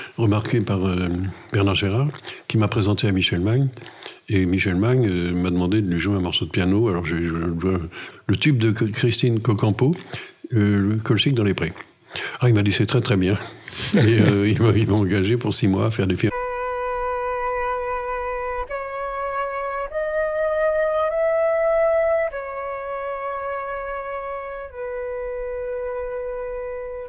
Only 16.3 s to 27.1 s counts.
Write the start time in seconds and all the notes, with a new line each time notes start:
16.30 B4
18.69 C#5
19.90 D#5
21.10 E5
22.31 C#5
24.69 B4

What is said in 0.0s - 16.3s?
remarqué par euh, Bernard Gérard, qui m'a présenté à Michel Magne. Et Michel Magne euh, m'a demandé de lui jouer un morceau de piano. Alors j'ai joué le tube de Christine Cocampo, le Colchic dans les prés. Ah, il m'a dit c'est très très bien. Et euh, il m'a engagé pour six mois à faire des films.